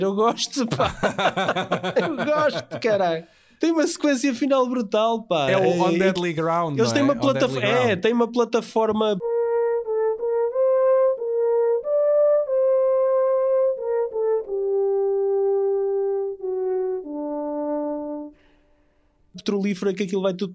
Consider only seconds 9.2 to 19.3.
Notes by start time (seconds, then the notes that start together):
9.20 A#4
9.85 A4
10.18 A#4
10.51 C5
11.17 A#4
11.83 D5
12.46 C5
13.77 A#4
14.11 A4
14.46 G4
16.39 F#4
17.03 D4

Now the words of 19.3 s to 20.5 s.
petrolífera que aquilo vai tudo